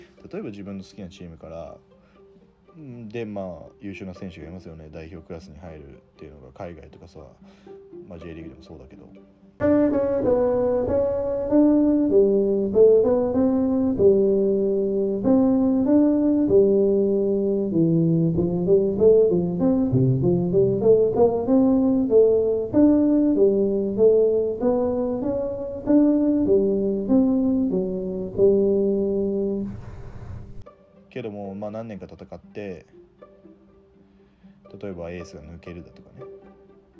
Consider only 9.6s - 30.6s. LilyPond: \new Staff \with { instrumentName = "tuba" } { \time 4/4 \tempo 4 = 96 d'8 cis'8 b4 cis'4 d'4 | g4 a8 b8 c'4 g4~ | g4 c'4 d'4 g4~ | g4 e4 f8 g8 a8 f8 |
c'8 c8 f8 g8 a8 ais8 c'4 | a4 d'4 g4 a4 | b4 cis'4 d'4 g4 | c'4 fis4 g2 | }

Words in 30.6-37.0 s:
けども、まあ、何年か戦って例えばエースが抜けるだとかね。